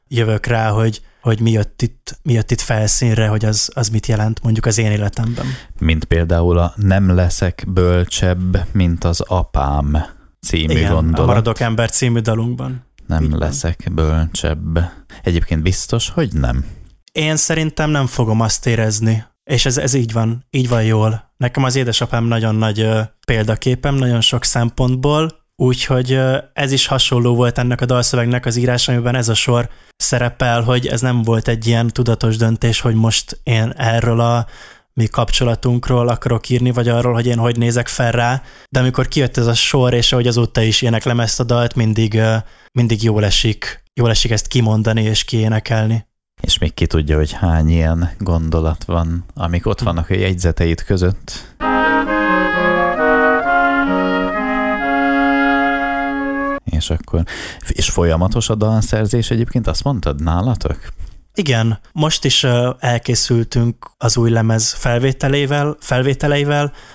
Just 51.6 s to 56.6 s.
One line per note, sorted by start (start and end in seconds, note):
51.60 52.04 G#2
51.60 51.83 C4
51.60 52.04 D#4
51.60 51.81 G#4
51.81 52.05 C#4
51.81 52.04 A#4
52.04 52.27 G#3
52.04 52.51 D#4
52.04 52.97 G#4
52.04 52.51 C5
52.27 52.50 F#3
52.51 52.96 F3
52.51 52.75 G#3
52.51 52.94 C#5
52.75 52.96 A#3
52.94 53.41 D#3
52.94 53.42 C4
52.94 53.42 F#4
52.94 53.39 D#5
53.39 53.86 C#3
53.39 54.33 C#4
53.39 53.86 F4
53.39 53.84 F5
53.86 54.31 F#3
53.86 54.31 A#4
53.86 54.77 D#5
54.33 54.80 G#3
54.33 54.78 C4
54.33 56.58 G#4
54.78 56.58 C#3
54.78 56.58 C#4
54.78 56.15 F5
56.17 56.58 C#5